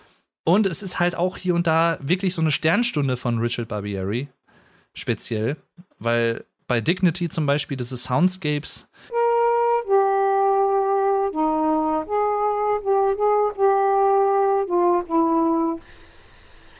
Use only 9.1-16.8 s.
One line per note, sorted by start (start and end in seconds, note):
9.10 9.84 A#4
9.84 11.30 G4
11.30 12.04 D#4
12.06 12.80 G#4
12.80 13.15 G4
13.15 13.52 G#4
13.55 14.65 G4
14.65 15.02 F4
15.06 15.80 E4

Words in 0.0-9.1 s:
Und es ist halt auch hier und da wirklich so eine Sternstunde von Richard Barbieri, speziell, weil bei Dignity zum Beispiel diese Soundscapes,